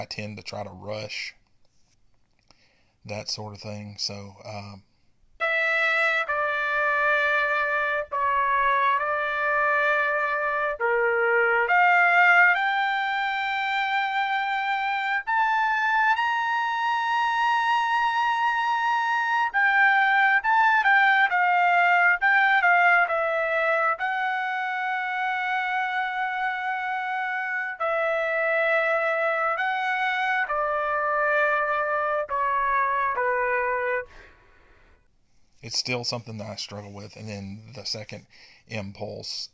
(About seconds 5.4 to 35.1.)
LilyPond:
\new Staff \with { instrumentName = "trumpet" } { \time 4/4 \tempo 4 = 67 e''4 d''2 cis''4 | d''2 ais'4 f''4 | g''2. a''4 | ais''2.~ ais''8. g''16~ |
g''8. a''8 g''8 f''4 g''8 f''8 e''16~ | e''8. fis''2.~ fis''16~ | fis''4 e''2 fis''4 | d''2 cis''4 b'4 | }